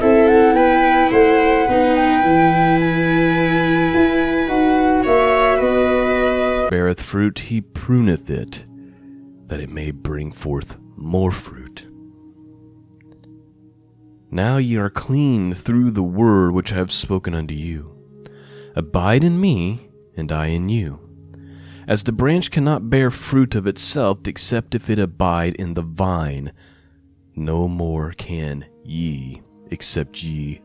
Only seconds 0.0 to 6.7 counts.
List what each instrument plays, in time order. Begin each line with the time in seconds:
0.00 tuba C4, viola E4 A4, flute E5
0.27 flute F#5
0.53 tuba B3, viola B4, flute G5
1.11 tuba A3, viola C5, flute F#5
1.66 tuba B3, viola D#4 B4
1.95 flute G5
2.21 tuba E3, viola E4
2.79 flute G#5
3.94 tuba E4
4.47 tuba D#4, viola F#4, flute F#5
5.02 tuba A#3, viola C#5, flute E5
5.57 tuba B3, viola B4, flute D#5